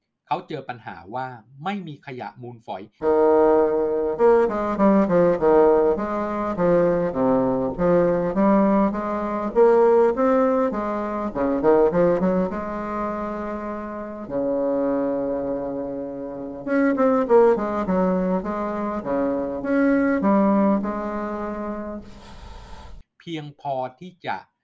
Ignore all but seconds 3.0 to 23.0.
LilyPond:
\new Staff \with { instrumentName = "bassoon" } { \time 4/4 \tempo 4 = 101 dis2 ais8 gis8 g8 f8 | dis4 gis4 f4 c4 | f4 g4 gis4 ais4 | c'4 gis4 cis8 dis8 f8 fis8 |
gis2. cis4~ | cis2. cis'8 c'8 | ais8 gis8 fis4 gis4 cis4 | cis'4 g4 gis2 | }